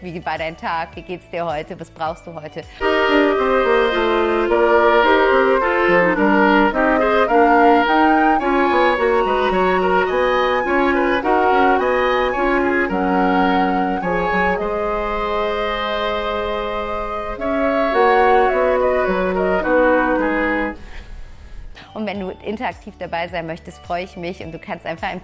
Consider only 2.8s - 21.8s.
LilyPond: <<
  \new Staff \with { instrumentName = "flute" } { \time 4/4 \tempo 4 = 107 dis''2. d''4 | c''2 ais'4 dis''4 | f''4 g''4 gis''4 ais''4~ | ais''4 gis''2 fis''4 |
gis''2 fis''2 | gis''4 dis''2.~ | dis''2 e''4 fis''4 | e''8 dis''8 cis''8 dis''8 b'2 | }
  \new Staff \with { instrumentName = "oboe" } { \time 4/4 ais'4 c''2 ais'4~ | ais'4 a'4 ais'4 g'8 c''8 | ais'2 cis''4. b'8 | cis''8 ais'8 dis''4 cis''8 b'8 ais'4 |
dis''4 cis''8 gis'8 ais'2 | cis''4 c''2.~ | c''2 cis''2~ | cis''8 b'4 ais'8 fis'4 gis'4 | }
  \new Staff \with { instrumentName = "clarinet" } { \time 4/4 g'2 f'2 | g'4 f'8. dis'16 d'4 dis'8 gis'8 | d'4 dis'4 f'4 fis'4~ | fis'2 f'4 fis'4~ |
fis'4 f'4 cis'2 | gis'1~ | gis'2. fis'4~ | fis'2 dis'2 | }
  \new Staff \with { instrumentName = "bassoon" } { \time 4/4 dis'8 d'8 c'8 ais8 a4 ais4 | dis'8 c'8 f'8 f8 g4 c'4 | ais4 dis'4 cis'8 b8 ais8 gis8 | fis4 b4 cis'4 dis'8 cis'8 |
b4 cis'4 fis2 | f8 fis8 gis2.~ | gis2 cis'4 ais4 | b4 fis4 b4 gis4 | }
>>